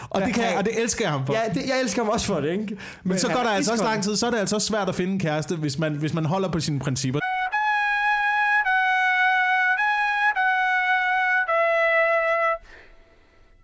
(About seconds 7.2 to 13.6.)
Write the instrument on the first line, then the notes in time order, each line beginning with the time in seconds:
trumpet
7.20 F#5
7.51 G#5
8.64 F#5
9.77 G#5
10.35 F#5
11.47 E5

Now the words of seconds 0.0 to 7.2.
Og det, kan, og det elsker jeg ham for. Ja, det, jeg elsker ham også for det, ikke? Men, Men så går der er altså også lang tid, så er det altså også svært at finde en kæreste, hvis man, hvis man holder på sine principper.